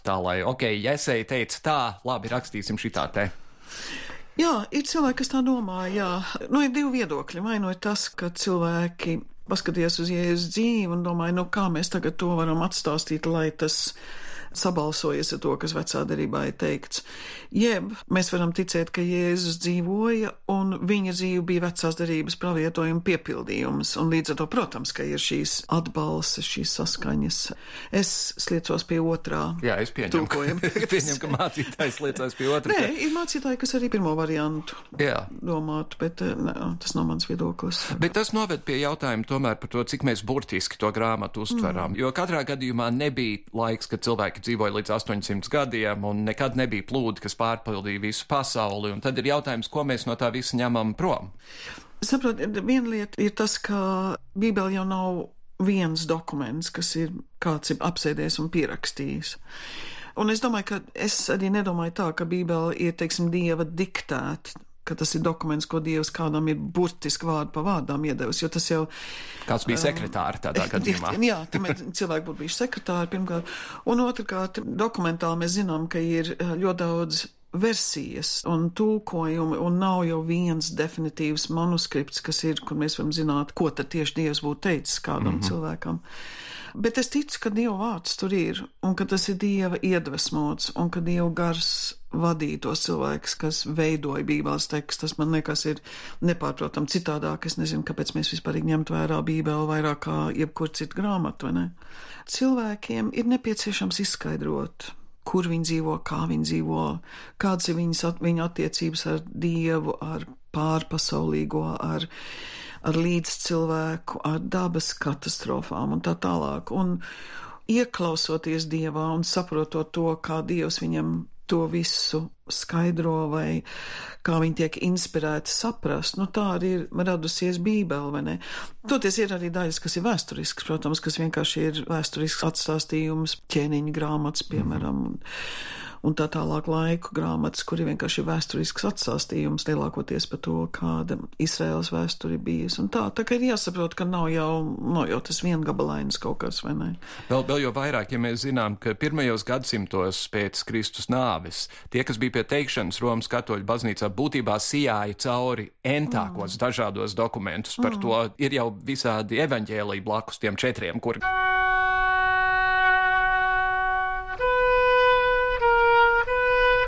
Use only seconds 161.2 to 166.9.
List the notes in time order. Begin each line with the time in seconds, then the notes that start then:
161.21 F#4
164.39 B4
165.60 A#4
166.27 B4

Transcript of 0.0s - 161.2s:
tā, lai, ok, ja esēji teica tā, labi, rakstīsim šitā te. Jā, ir cilvēki, kas tā domā, jā. Nu, ir divi viedokļi. Vai nu ir tas, ka cilvēki paskaties uz Jēzus dzīvi un domāju, nu kā mēs tagad to varam atstāstīt, lai tas sabalsojas ar to, kas vecā derībā ir teikts. Jeb mēs varam ticēt, ka Jēzus dzīvoja un viņa dzīve bija vecās derības pravietojuma piepildījums, un līdz ar to, protams, ka ir šīs atbalses, šīs saskaņas. Es sliecos pie otrā. Jā, es pieņemu, ka, es pieņemu, ka mācītājs liecās pie otrā. Nē, ir mācītāji, kas arī pirmo variantu Jā. domātu, bet nē, tas nav mans viedoklis. Bet tas noved pie jautājuma tomēr par to, cik mēs burtiski to grāmatu uztveram. Mm. Jo katrā gadījumā nebija laiks, kad cilvēki dzīvoja līdz 800 gadiem, un nekad nebija plūdi, kas pārpildīja visu pasauli. Un tad ir jautājums, ko mēs no tā visa ņemam prom. Saprotiet, viena lieta ir tas, ka Bībele jau nav viens dokuments, kas ir kāds ir apsēdies un pierakstījis. Un es domāju, ka es arī nedomāju tā, ka Bībele ir, teiksim, Dieva diktēta ka tas ir dokuments, ko Dievs kādam ir burtiski vārdu pa vārdām iedevis, jo tas jau. Kāds bija sekretāri tādā gadījumā? Jā, cilvēki būtu bijuši sekretāri pirmkārt. Un otrkārt, dokumentāli mēs zinām, ka ir ļoti daudz versijas un tulkojumi, un nav jau viens definitīvs manuskripts, kas ir, kur mēs varam zināt, ko tad tieši Dievs būtu teicis kādam mm -hmm. cilvēkam. Bet es ticu, ka Dieva vārds tur ir, un ka tas ir Dieva iedvesmots, un ka Dieva gars vadīja tos cilvēkus, kas veidoja Bībeles tekstu. Tas man liekas ir nepārprotam citādāk. Es nezinu, kāpēc mēs vispār ņemt vērā Bībeli vairāk kā jebkur citu grāmatu, vai ne? Cilvēkiem ir nepieciešams izskaidrot kur viņi dzīvo, kā viņi dzīvo, kādas ir viņas, viņu attiecības ar Dievu, ar pārpasaulīgo, ar, ar līdzcilvēku, ar dabas katastrofām un tā tālāk. Un ieklausoties Dievā un saprotot to, kā Dievs viņam to visu skaidro vai kā viņi tiek inspirēti saprast. Nu, tā arī ir radusies Bībele, vai ne? Toties ir arī daļas, kas ir vēsturisks, protams, kas vienkārši ir vēsturisks atstāstījums, ķēniņa grāmatas, piemēram. -hmm un tā tālāk laiku grāmatas, kur ir vienkārši vēsturisks atsāstījums lielākoties par to, kāda Izraels vēsture bijusi. Un tā, tā kā ir jāsaprot, ka nav jau, nav jau tas viengabalains kaut kas, vai ne? Vēl, vēl jau vairāk, ja mēs zinām, ka pirmajos gadsimtos pēc Kristus nāves tie, kas bija pie teikšanas Romas katoļu baznīcā, būtībā sijāja cauri entākos mm. dažādos dokumentus. Par mm. to ir jau visādi evaņģēlī blakus tiem četriem, kur